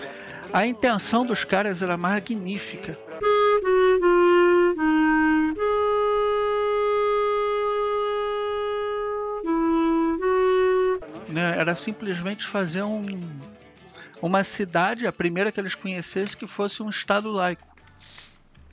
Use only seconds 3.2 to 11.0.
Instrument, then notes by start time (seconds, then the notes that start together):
clarinet
3.21 G#4
3.61 F#4
3.99 F4
4.74 D#4
5.56 G#4
9.43 E4
10.18 F#4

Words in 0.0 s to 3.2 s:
A intenção dos caras era magnífica,